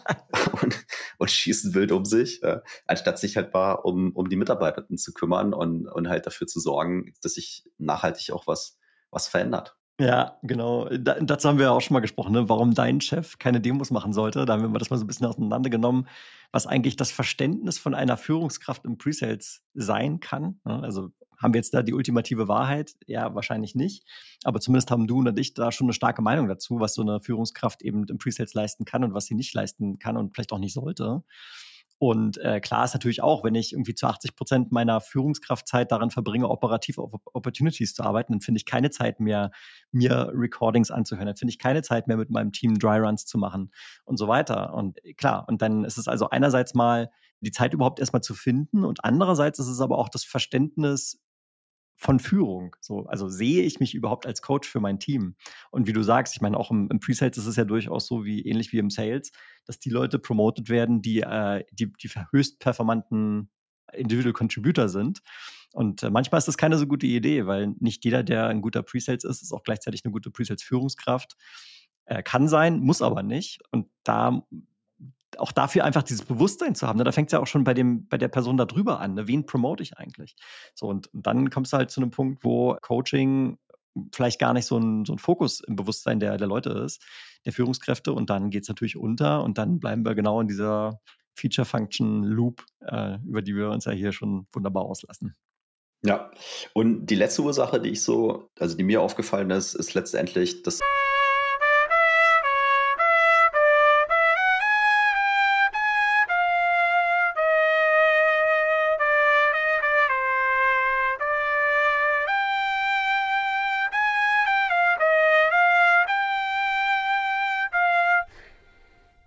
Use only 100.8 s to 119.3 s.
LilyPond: \new Staff \with { instrumentName = "trumpet" } { \time 4/4 \tempo 4 = 110 cis''4. d''8 e''4 cis''4 | e''4 d''4 e''8 fis''8 gis''4 | g''4 gis''4 f''2 | dis''2. d''4 |
dis''8 d''8 c''2 d''4~ | d''4 g''2. | gis''4 g''8 f''8 dis''4 f''4 | g''2. f''4 | }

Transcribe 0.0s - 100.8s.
und, und schießen wild um sich, ja, anstatt sich halt mal um, um die Mitarbeitenden zu kümmern und, und halt dafür zu sorgen, dass sich nachhaltig auch was, was verändert. Ja, genau. Da, dazu haben wir ja auch schon mal gesprochen, ne? warum dein Chef keine Demos machen sollte. Da haben wir das mal so ein bisschen auseinandergenommen, was eigentlich das Verständnis von einer Führungskraft im Presales sein kann. Ne? Also haben wir jetzt da die ultimative Wahrheit? Ja, wahrscheinlich nicht. Aber zumindest haben du und ich da schon eine starke Meinung dazu, was so eine Führungskraft eben im Presales leisten kann und was sie nicht leisten kann und vielleicht auch nicht sollte. Und äh, klar ist natürlich auch, wenn ich irgendwie zu 80 Prozent meiner Führungskraftzeit daran verbringe, operativ auf Opportunities zu arbeiten, dann finde ich keine Zeit mehr, mir Recordings anzuhören. Dann finde ich keine Zeit mehr, mit meinem Team Dry Runs zu machen und so weiter. Und klar, und dann ist es also einerseits mal die Zeit überhaupt erstmal zu finden und andererseits ist es aber auch das Verständnis von Führung. So, also sehe ich mich überhaupt als Coach für mein Team? Und wie du sagst, ich meine, auch im, im Pre-Sales ist es ja durchaus so wie ähnlich wie im Sales, dass die Leute promoted werden, die äh, die, die höchst performanten Individual Contributor sind. Und äh, manchmal ist das keine so gute Idee, weil nicht jeder, der ein guter Pre-Sales ist, ist auch gleichzeitig eine gute Pre-Sales-Führungskraft. Äh, kann sein, muss aber nicht. Und da auch dafür einfach dieses Bewusstsein zu haben. Ne? Da fängt es ja auch schon bei dem, bei der Person da drüber an. Ne? Wen promote ich eigentlich? So, und, und dann kommst du halt zu einem Punkt, wo Coaching vielleicht gar nicht so ein, so ein Fokus im Bewusstsein der, der Leute ist, der Führungskräfte. Und dann geht's natürlich unter und dann bleiben wir genau in dieser Feature-Function-Loop, äh, über die wir uns ja hier schon wunderbar auslassen. Ja, und die letzte Ursache, die ich so, also die mir aufgefallen ist, ist letztendlich, dass